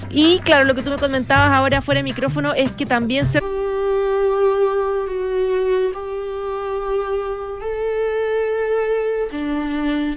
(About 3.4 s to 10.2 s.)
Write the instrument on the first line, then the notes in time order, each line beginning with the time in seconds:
viola
3.40 G4
5.07 F#4
5.94 G4
7.60 A4
9.31 D4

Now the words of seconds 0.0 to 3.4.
Y claro, lo que tú me comentabas ahora fuera de micrófono es que también se